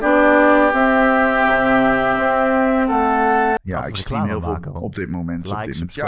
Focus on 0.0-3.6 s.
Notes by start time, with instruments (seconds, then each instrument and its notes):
0.00 bassoon B3, clarinet D4, oboe G4, flute D5
0.72 bassoon C4, clarinet C4, flute E5
1.46 bassoon C3
2.17 bassoon C4
2.87 bassoon A3, oboe A4, flute F#5